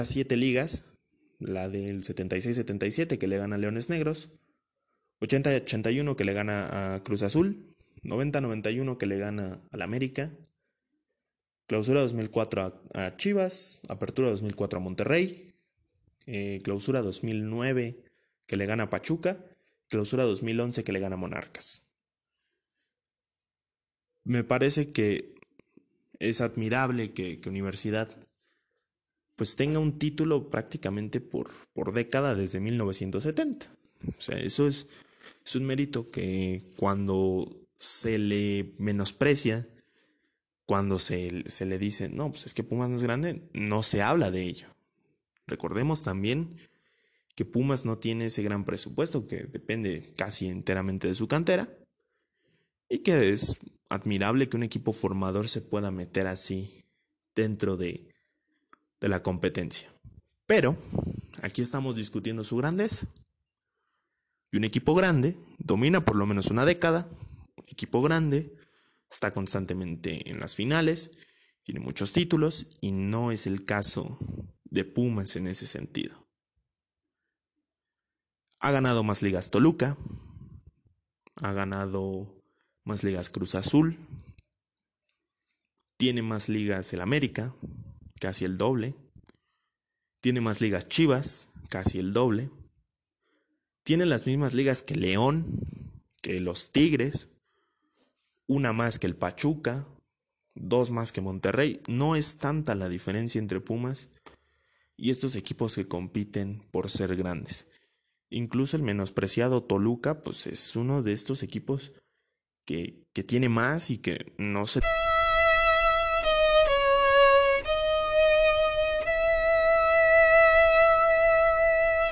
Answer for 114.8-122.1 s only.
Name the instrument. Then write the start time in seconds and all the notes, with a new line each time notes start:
violin
114.82 E5
116.23 D#5
116.67 C#5
117.64 D#5
119.05 E5